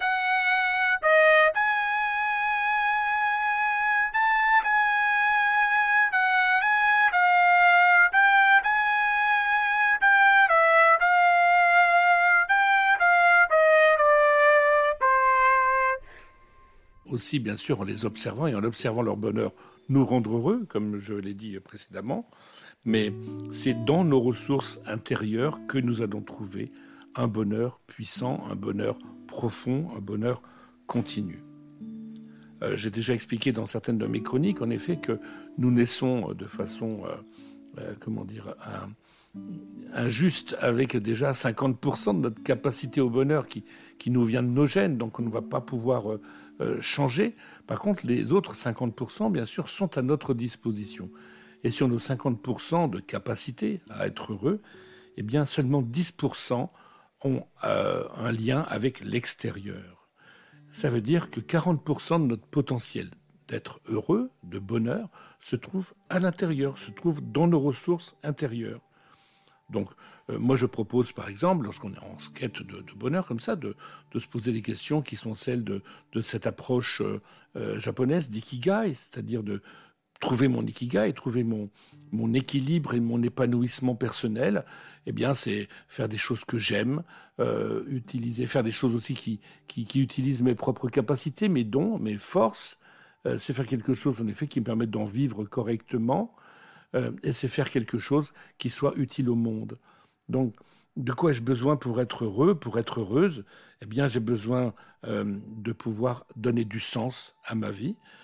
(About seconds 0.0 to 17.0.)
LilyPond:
\new Staff \with { instrumentName = "trumpet" } { \time 4/4 \tempo 4 = 120 fis''2 dis''4 gis''4~ | gis''1~ | gis''16 a''4 gis''2~ gis''8.~ | gis''16 fis''4 gis''4 f''4.~ f''16~ |
f''16 g''4 gis''2~ gis''8. | g''4 e''4 f''2~ | f''4 g''4 f''4 dis''4 | d''2 c''2 | }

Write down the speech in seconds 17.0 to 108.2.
aussi, bien sûr, en les observant et en observant leur bonheur, nous rendre heureux, comme je l'ai dit précédemment. Mais c'est dans nos ressources intérieures que nous allons trouver un bonheur puissant, un bonheur profond, un bonheur continu. Euh, j'ai déjà expliqué dans certaines de mes chroniques, en effet, que nous naissons de façon, euh, euh, comment dire, injuste avec déjà 50% de notre capacité au bonheur qui, qui nous vient de nos gènes, donc on ne va pas pouvoir changer. Par contre, les autres 50%, bien sûr, sont à notre disposition. Et sur nos 50% de capacité à être heureux, eh bien, seulement 10% ont un lien avec l'extérieur ça veut dire que 40% de notre potentiel d'être heureux, de bonheur, se trouve à l'intérieur, se trouve dans nos ressources intérieures. Donc, euh, moi, je propose, par exemple, lorsqu'on est en quête de, bonheur comme ça, de, se poser des questions qui sont celles de, cette approche euh, euh, japonaise d'ikigai, c'est-à-dire de trouver mon ikigai, trouver mon, mon équilibre et mon épanouissement personnel, eh bien, c'est faire des choses que j'aime, euh, utiliser, faire des choses aussi qui, qui, qui, utilisent mes propres capacités, mes dons, mes forces. Euh, c'est faire quelque chose, en effet, qui me permette d'en vivre correctement. Euh, et c'est faire quelque chose qui soit utile au monde. Donc, de quoi ai-je besoin pour être heureux, pour être heureuse? Eh bien, j'ai besoin euh, de pouvoir donner du sens à ma vie.